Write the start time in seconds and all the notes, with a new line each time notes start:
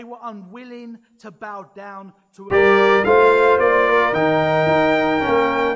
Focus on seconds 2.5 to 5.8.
2.50 G3 G4 A#4 D5
3.04 A3 F4 C5 F5
3.58 A#3 D5
3.88 A#4
4.12 D#3 D#4 G5
4.66 D#4
5.20 A#3 C#4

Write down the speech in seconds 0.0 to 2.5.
were unwilling to bow down to